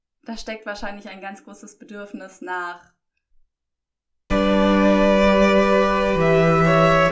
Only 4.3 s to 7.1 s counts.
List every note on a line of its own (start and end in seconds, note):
4.30 6.15 G3
4.30 5.21 D4
4.30 6.64 B4
4.30 6.17 D5
5.26 7.11 G4
6.15 7.09 E3
6.15 7.11 E5
6.65 7.11 C#5